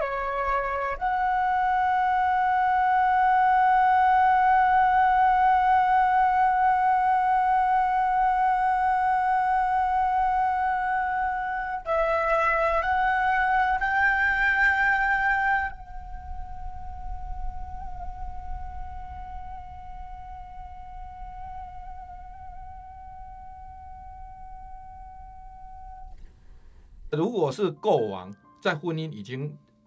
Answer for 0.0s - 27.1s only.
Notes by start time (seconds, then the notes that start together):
0.00 C#5
0.97 F#5
11.85 E5
12.82 F#5
13.79 G5
15.71 F#5